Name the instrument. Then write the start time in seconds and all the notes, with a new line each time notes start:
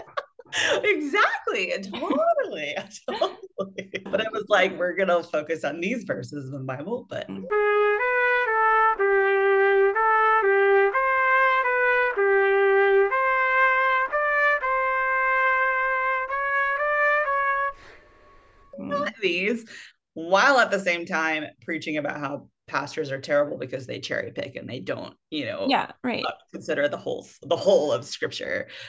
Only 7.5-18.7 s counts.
trumpet
7.50 G#4
7.98 B4
8.46 A4
8.99 G4
9.94 A4
10.42 G4
10.93 C5
11.63 B4
12.17 G4
13.10 C5
14.11 D5
14.62 C5
16.29 C#5
16.77 D5
17.24 C#5